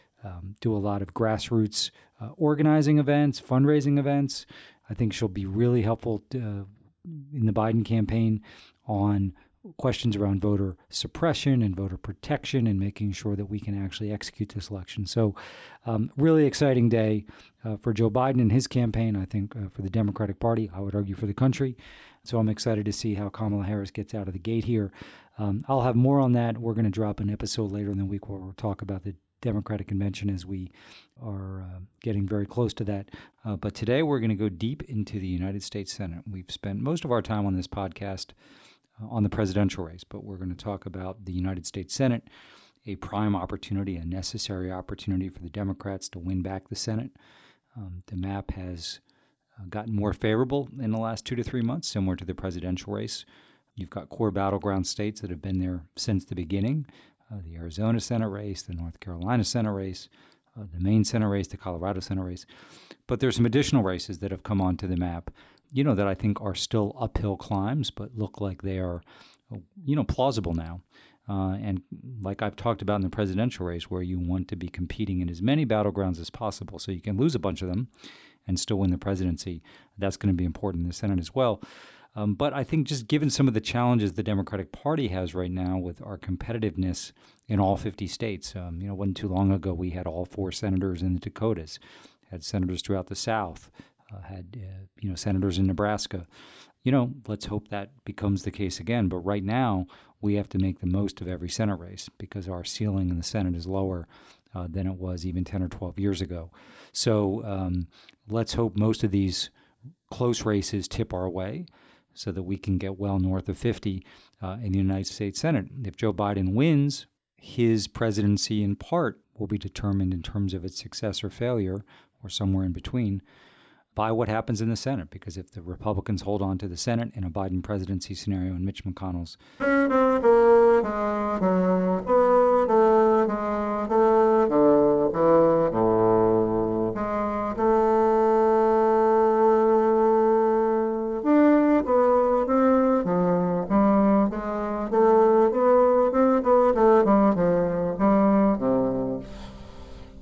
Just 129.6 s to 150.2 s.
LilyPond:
\new Staff \with { instrumentName = "bassoon" } { \time 4/4 \tempo 4 = 98 cis'8 c'8 ais4 gis4 fis4 | b4 a4 gis4 a4 | d4 e4 a,2 | gis4 a2.~ |
a2. d'4 | b4 c'4 f4 g4 | gis4 a4 b4 c'8 b8 | a8 g8 f4 g4 c4 | }